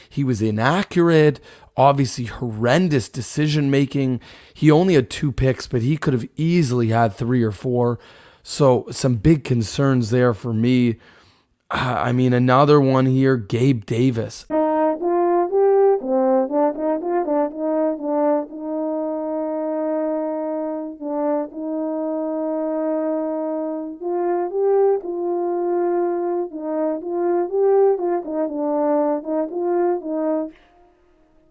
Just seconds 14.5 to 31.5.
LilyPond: \new Staff \with { instrumentName = "horn" } { \time 4/4 \tempo 4 = 120 dis'4 f'4 g'4 c'4 | d'8 dis'8 f'8 d'8 dis'4 d'4 | dis'1~ | dis'4 d'4 dis'2~ |
dis'2. f'4 | g'4 f'2. | dis'4 f'4 g'4 f'8 dis'8 | d'4. dis'8 f'4 dis'4 | }